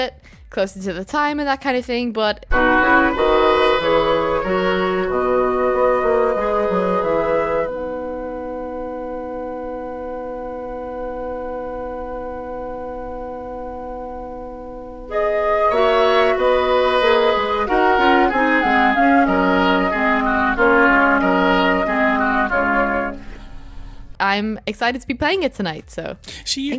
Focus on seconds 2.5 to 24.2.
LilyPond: <<
  \new Staff \with { instrumentName = "flute" } { \time 4/4 \tempo 4 = 93 b'4 dis''4 cis''2 | dis''2. e''4 | fis''1~ | fis''1~ |
fis''2.~ fis''8 dis''8~ | dis''8 e''4 dis''2 fis''8~ | fis''8 gis''8 fis''8 f''8 dis''2 | cis''4 dis''2 cis''4 | }
  \new Staff \with { instrumentName = "oboe" } { \time 4/4 fis'4 b'2 ais'4 | b'1~ | b'1~ | b'1~ |
b'1~ | b'8 cis''4 b'2 ais'8~ | ais'8 gis'4. ais'4 gis'8 fis'8 | f'4 ais'4 gis'8 fis'8 f'4 | }
  \new Staff \with { instrumentName = "clarinet" } { \time 4/4 dis'8 e'8 fis'4 gis'4 fis'4~ | fis'2 gis'2 | dis'1~ | dis'1~ |
dis'2.~ dis'8 gis'8~ | gis'8 fis'2 gis'4 fis'8 | f'8 dis'8 c'8 cis'4. c'4 | cis'2 c'4 gis4 | }
  \new Staff \with { instrumentName = "bassoon" } { \time 4/4 b,8 cis8 dis4 e4 fis4 | b,4 b8 ais8 gis8 fis8 e4 | b1~ | b1~ |
b1~ | b8 ais4 b4 ais8 gis8 dis'8 | cis'8 c'8 gis8 cis'8 fis4 gis4 | ais8 gis8 fis4 gis4 cis4 | }
>>